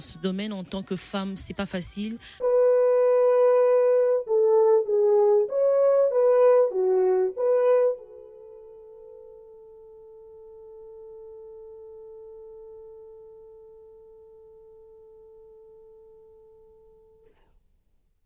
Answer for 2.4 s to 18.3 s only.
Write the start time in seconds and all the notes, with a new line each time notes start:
2.40 B4
4.26 A4
4.85 G#4
5.48 C#5
6.11 B4
6.71 F#4
7.36 B4
7.98 A4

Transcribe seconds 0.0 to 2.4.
ce domaine, en tant que femme, c'est pas facile.